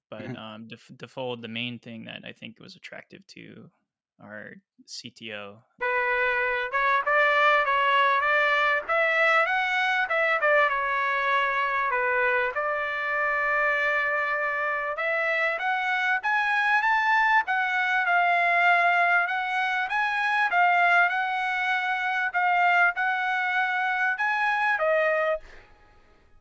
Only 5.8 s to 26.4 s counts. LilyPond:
\new Staff \with { instrumentName = "trumpet" } { \time 4/4 \tempo 4 = 98 b'4. cis''8 d''4 cis''4 | d''4 e''4 fis''4 e''8 d''8 | cis''2 b'4 d''4~ | d''2. e''4 |
fis''4 gis''4 a''4 fis''4 | f''2 fis''4 gis''4 | f''4 fis''2 f''4 | fis''2 gis''4 dis''4 | }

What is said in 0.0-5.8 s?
but mm-hmm. um, def- Defold, the main thing that I think was attractive to our CTO